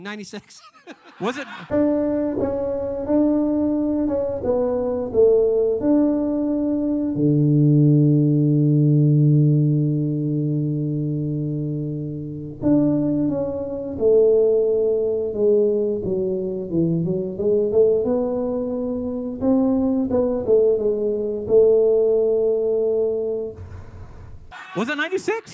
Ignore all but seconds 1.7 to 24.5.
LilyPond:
\new Staff \with { instrumentName = "tuba" } { \time 4/4 \tempo 4 = 88 d'4 cis'4 d'4. cis'8 | b4 a4 d'2 | d1~ | d1 |
d'4 cis'4 a2 | gis4 fis4 e8 fis8 gis8 a8 | b2 c'4 b8 a8 | gis4 a2. | }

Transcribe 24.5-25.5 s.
was it 96?